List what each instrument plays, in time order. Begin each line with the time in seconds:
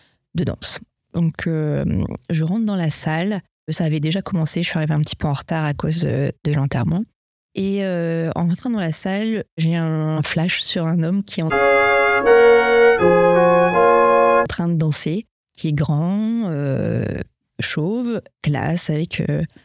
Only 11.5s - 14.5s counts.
11.50 tuba C#4, trombone G#4, horn C#5, trumpet F5
12.23 tuba A#3, trombone A#4, trumpet F#5
12.98 tuba F3, trombone G#4, horn C5, trumpet G#5
13.34 trombone F#4
13.71 tuba A#3, trombone F4, horn C#5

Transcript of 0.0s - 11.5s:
danse. Donc je rentre dans la salle, ça avait déjà commencé, je suis arrivée un petit peu en retard à cause de l'enterrement. Et en rentrant dans la salle, j'ai un flash sur un homme qui est en